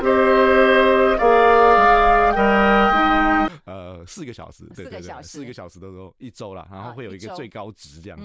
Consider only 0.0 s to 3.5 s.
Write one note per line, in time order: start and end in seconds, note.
0.00 1.15 C4
0.00 1.17 G4
0.00 1.17 C5
0.00 1.18 D#5
1.17 1.77 A#3
1.17 2.35 G#4
1.17 2.33 D5
1.17 2.31 F5
1.77 2.34 G#3
2.31 2.89 G3
2.31 2.92 A#4
2.31 3.48 D#5
2.31 3.46 G5
2.89 3.47 G#3
2.89 3.48 D#4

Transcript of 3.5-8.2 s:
呃，四个小时，对对对，四个小时，四个小时的时候一周啦，然后会有一个最高值这样子。